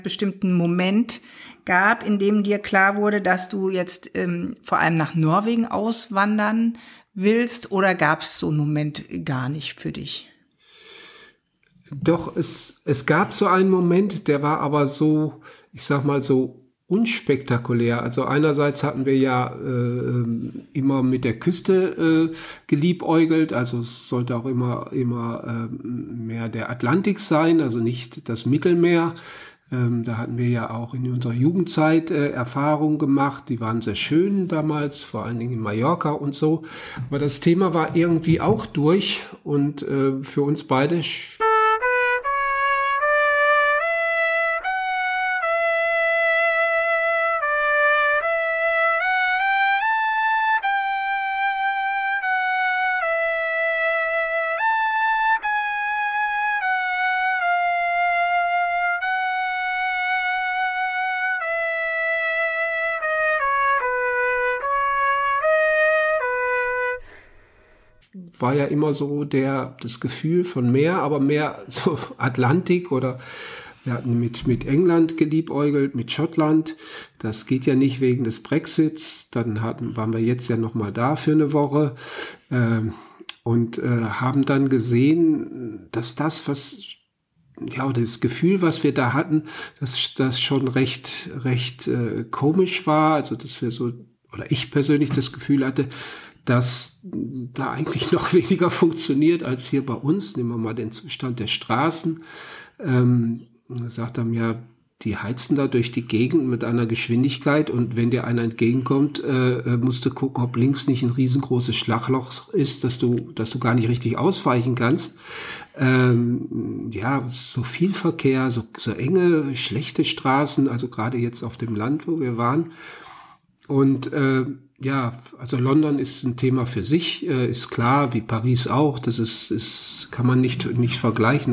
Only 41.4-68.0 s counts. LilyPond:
\new Staff \with { instrumentName = "trumpet" } { \time 4/4 \tempo 4 = 75 a'8 b'8 cis''4 d''4 e''4 | fis''4 e''2~ e''8 d''8~ | d''8 e''4 fis''8 g''8 a''4 g''8~ | g''4. fis''4 e''4.~ |
e''8 a''4 gis''4. fis''4 | f''2 fis''2~ | fis''4 e''2 dis''8 cis''8 | b'4 cis''4 dis''4 b'4 | }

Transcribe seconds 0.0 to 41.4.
bestimmten Moment gab, in dem dir klar wurde, dass du jetzt ähm, vor allem nach Norwegen auswandern willst, oder gab es so einen Moment gar nicht für dich? Doch, es, es gab so einen Moment, der war aber so, ich sag mal so unspektakulär. Also einerseits hatten wir ja äh, immer mit der Küste äh, geliebäugelt, also es sollte auch immer immer äh, mehr der Atlantik sein, also nicht das Mittelmeer. Ähm, da hatten wir ja auch in unserer Jugendzeit äh, Erfahrungen gemacht, die waren sehr schön damals, vor allen Dingen in Mallorca und so. Aber das Thema war irgendwie auch durch und äh, für uns beide